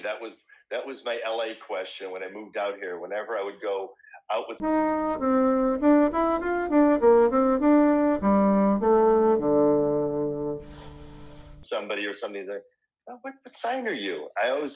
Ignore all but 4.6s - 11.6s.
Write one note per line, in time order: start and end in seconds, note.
4.60 5.19 D#4
5.19 5.79 C4
5.80 6.10 D4
6.12 6.40 E4
6.40 6.69 F4
6.69 6.99 D4
7.00 7.30 A#3
7.30 7.59 C4
7.59 8.19 D4
8.21 8.80 G3
8.80 9.38 A3
9.38 10.58 D3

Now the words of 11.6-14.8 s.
somebody or something, like, oh, what, what sign are you? I always